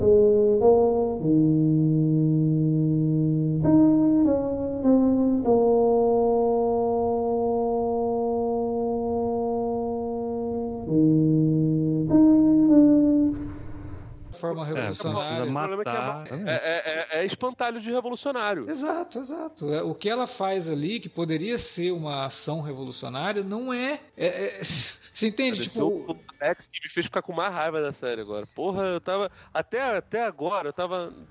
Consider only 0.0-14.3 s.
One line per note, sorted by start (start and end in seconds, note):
0.00 0.60 G#3
0.60 1.20 A#3
1.20 3.62 D#3
3.64 4.24 D#4
4.24 4.83 C#4
4.83 5.43 C4
5.44 10.87 A#3
10.87 12.08 D#3
12.10 12.68 D#4
12.68 13.29 D4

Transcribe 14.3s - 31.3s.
forma revolucionária. É, matar. É, é, espantalho de revolucionário. Exato, exato. O que ela faz ali, que poderia ser uma ação revolucionária, não é. você entende? Tipo, o X que me fez ficar com mais raiva da série agora. Porra, eu tava. Até, até agora, eu tava,